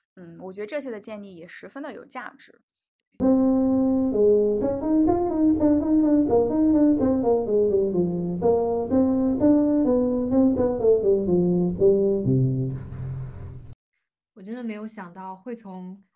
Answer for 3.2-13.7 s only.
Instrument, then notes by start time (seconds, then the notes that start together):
tuba
3.20 C4
4.12 G#3
4.61 C#4
4.81 D#4
5.07 F4
5.30 D#4
5.59 D4
5.81 D#4
6.02 D4
6.29 A#3
6.49 D#4
6.73 D4
7.00 C4
7.23 A#3
7.46 G#3
7.70 G3
7.93 F3
8.41 A#3
8.90 C4
9.40 D4
9.85 B3
10.30 C4
10.56 B3
10.79 A3
11.02 G3
11.26 F3
11.79 G3
12.24 C3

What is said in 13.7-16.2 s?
我真的没有想到会从。